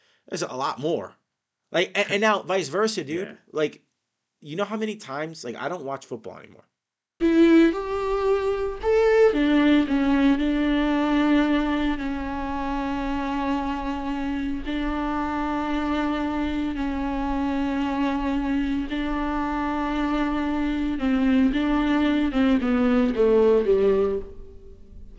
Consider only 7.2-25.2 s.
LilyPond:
\new Staff \with { instrumentName = "viola" } { \time 4/4 \tempo 4 = 113 e'4 g'2 a'4 | d'4 cis'4 d'2~ | d'4 cis'2.~ | cis'2 d'2~ |
d'2 cis'2~ | cis'2 d'2~ | d'2 c'4 d'4~ | d'8 c'8 b4 a4 g4 | }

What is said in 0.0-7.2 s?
there's a lot more. Like and, and now vice versa, dude. Yeah. Like you know how many times like I don't watch football anymore.